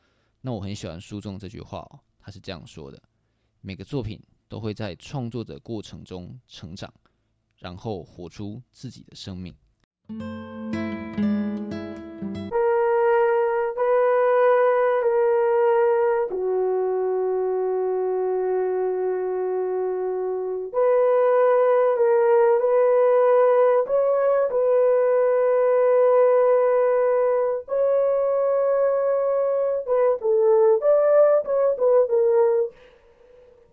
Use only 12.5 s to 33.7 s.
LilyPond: \new Staff \with { instrumentName = "horn" } { \time 4/4 \tempo 4 = 95 ais'2 b'2 | ais'2 fis'2~ | fis'1~ | fis'4 b'2 ais'4 |
b'2 cis''4 b'4~ | b'1 | cis''2.~ cis''8 b'8 | a'4 d''4 cis''8 b'8 ais'4 | }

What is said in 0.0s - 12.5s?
那我很喜欢书中这句话哦，他是这样说的：每个作品都会在创作的过程中成长，然后活出自己的生命。